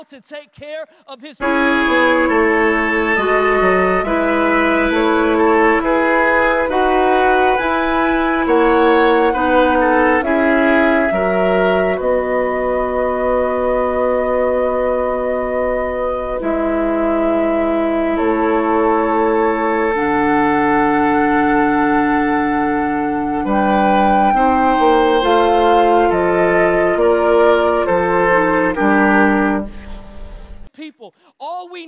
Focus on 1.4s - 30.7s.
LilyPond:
<<
  \new Staff \with { instrumentName = "flute" } { \time 4/4 \tempo 4 = 68 cis''2 dis''4 e''4 | cis''4 b'4 fis''4 gis''4 | fis''2 e''2 | dis''1~ |
dis''4 e''2 cis''4~ | cis''4 fis''2.~ | fis''4 g''2 f''4 | dis''4 d''4 c''4 ais'4 | }
  \new Staff \with { instrumentName = "oboe" } { \time 4/4 gis'4 a'2 b'4~ | b'8 a'8 gis'4 b'2 | cis''4 b'8 a'8 gis'4 ais'4 | b'1~ |
b'2. a'4~ | a'1~ | a'4 b'4 c''2 | a'4 ais'4 a'4 g'4 | }
  \new Staff \with { instrumentName = "clarinet" } { \time 4/4 e'2 fis'4 e'4~ | e'2 fis'4 e'4~ | e'4 dis'4 e'4 fis'4~ | fis'1~ |
fis'4 e'2.~ | e'4 d'2.~ | d'2 dis'4 f'4~ | f'2~ f'8 dis'8 d'4 | }
  \new Staff \with { instrumentName = "bassoon" } { \time 4/4 cis'8 b8 a4 gis8 fis8 gis4 | a4 e'4 dis'4 e'4 | ais4 b4 cis'4 fis4 | b1~ |
b4 gis2 a4~ | a4 d2.~ | d4 g4 c'8 ais8 a4 | f4 ais4 f4 g4 | }
>>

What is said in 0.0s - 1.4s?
to take care of his